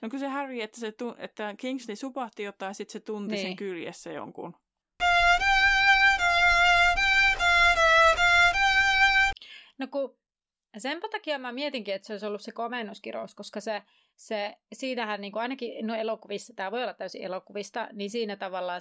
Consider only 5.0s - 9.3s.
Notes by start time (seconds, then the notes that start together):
5.00 F5
5.39 G5
6.18 F5
6.96 G5
7.39 F5
7.75 E5
8.17 F5
8.53 G5